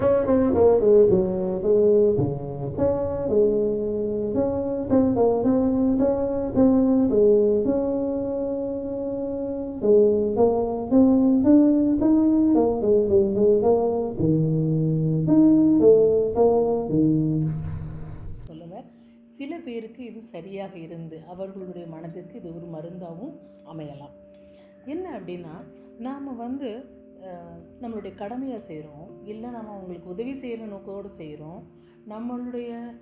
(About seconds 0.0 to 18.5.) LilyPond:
\new Staff \with { instrumentName = "tuba" } { \time 4/4 \tempo 4 = 110 cis'8 c'8 ais8 gis8 fis4 gis4 | cis4 cis'4 gis2 | cis'4 c'8 ais8 c'4 cis'4 | c'4 gis4 cis'2~ |
cis'2 gis4 ais4 | c'4 d'4 dis'4 ais8 gis8 | g8 gis8 ais4 dis2 | dis'4 a4 ais4 dis4 | }